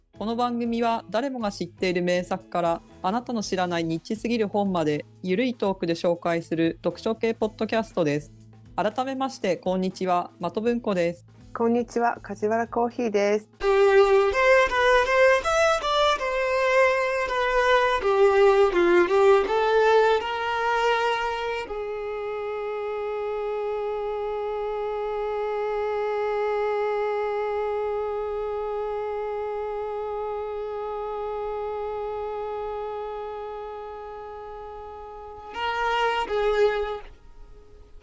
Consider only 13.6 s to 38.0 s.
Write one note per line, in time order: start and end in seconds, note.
13.61 14.32 G4
14.32 14.68 C5
14.69 15.05 B4
15.05 15.41 C5
15.44 15.80 E5
15.82 16.18 D5
16.18 17.28 C5
17.28 18.01 B4
18.02 18.72 G4
18.72 19.08 F4
19.08 19.44 G4
19.47 20.20 A4
20.20 21.67 A#4
21.67 35.54 G#4
35.54 36.27 A#4
36.27 37.00 G#4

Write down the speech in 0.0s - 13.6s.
この番組は誰もが知っている名作からあなたの知らないニッチすぎる本までゆるいトークで紹介する読書系ポッドキャストです。改めましてこんにちは。的文庫です。こんにちは、梶原コーヒーです。